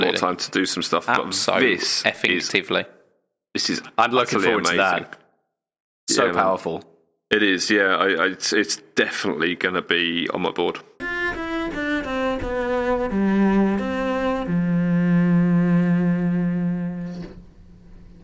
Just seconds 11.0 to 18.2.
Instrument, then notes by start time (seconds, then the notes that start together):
cello
11.00 F4
11.35 E4
11.74 D4
12.04 C4
12.42 B3
13.10 G3
13.78 C4
14.46 F3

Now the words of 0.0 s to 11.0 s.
more time to do some stuff. But so this is effectively. this is I'm looking utterly forward to that. So Yeah, man. powerful. It is, yeah. I, I, it's, it's definitely going to be on my board.